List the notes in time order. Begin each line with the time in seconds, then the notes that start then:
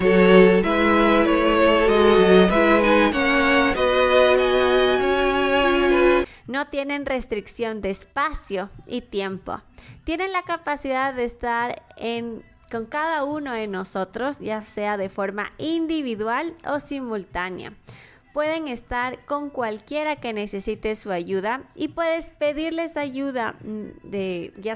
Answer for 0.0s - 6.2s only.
0.00 F#3 F#4 A4 C#5
0.62 G#3 E4 B4 E5
1.25 A3 C#5
1.59 A4
1.85 G#3 F#4 D#5
2.17 F#3
2.48 G#3 E4 B4 E5
2.82 D#4 G#5
3.12 A#3 C#4 C#5 F#5
3.74 B3 F#4 B4 D#5
4.36 D#5 G#5
4.99 C#4 C#5
5.62 F4
5.90 B4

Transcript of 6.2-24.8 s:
No tienen restricción de espacio y tiempo. Tienen la capacidad de estar con cada uno de nosotros, ya sea de forma individual o simultánea pueden estar con cualquiera que necesite su ayuda y puedes pedirles ayuda mm, de ya